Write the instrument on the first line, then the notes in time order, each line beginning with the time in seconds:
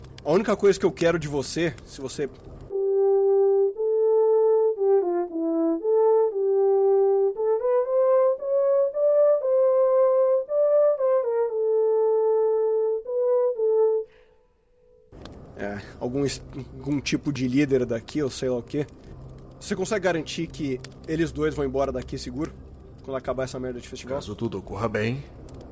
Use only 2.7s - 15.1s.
horn
2.70 G4
3.76 A4
4.76 G4
5.01 F4
5.30 E4
5.80 A4
6.31 G4
7.35 A4
7.60 B4
7.85 C5
8.38 C#5
8.93 D5
9.41 C5
10.48 D5
10.98 C5
11.23 A#4
11.48 A4
13.05 B4
13.55 A4